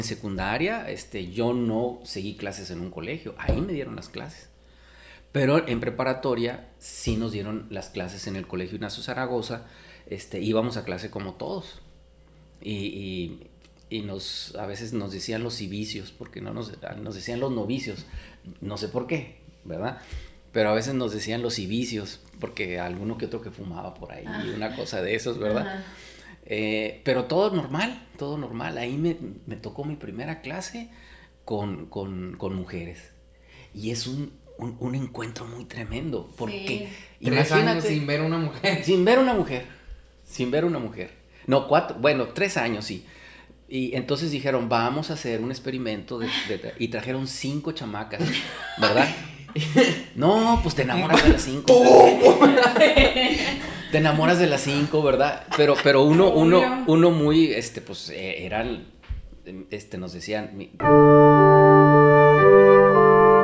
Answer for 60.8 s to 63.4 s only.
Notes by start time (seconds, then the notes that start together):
60.80 D3 D4 A4 D5
61.35 G4
61.90 A4
62.37 G3 G4 B4
62.93 F4 A4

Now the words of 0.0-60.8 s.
secundaria, este, yo no seguí clases en un colegio. Ahí me dieron las clases. Pero en preparatoria sí nos dieron las clases en el Colegio Ignacio Zaragoza. Este, íbamos a clase como todos. Y, y- y nos, a veces nos decían los civicios, porque no nos, nos decían los novicios. No sé por qué, ¿verdad? Pero a veces nos decían los civicios, porque alguno que otro que fumaba por ahí, una cosa de esos, ¿verdad? Eh, pero todo normal, todo normal. Ahí me, me tocó mi primera clase con, con- con mujeres. Y es un, un- un encuentro muy tremendo. Porque Tres años imagínate, sin ver una mujer. sin ver una mujer. Sin ver una mujer. No, cuatro, bueno, tres años sí. Y entonces dijeron, vamos a hacer un experimento. de- de- y trajeron cinco chamacas, ¿verdad? No, pues te enamoras de las cinco. Te enamoras de las cinco, ¿verdad? Pero, pero uno, uno, uno muy, este, pues, eh, eran, este, nos decían, "Mi-